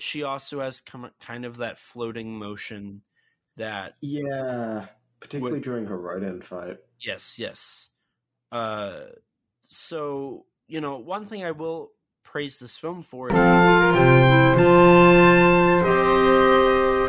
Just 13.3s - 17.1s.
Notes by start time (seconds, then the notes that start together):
13.30 F3 C4 A4 F5
13.63 F4
13.79 A#4
13.93 C3 C5 G5
14.27 E4
14.55 F3 F4 A5
15.83 C4 G4 D#5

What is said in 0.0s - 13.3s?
she also has come, kind of that floating motion that Yeah, particularly during her Rodan fight. Yes, yes. Uh, so you know, one thing I will praise this film for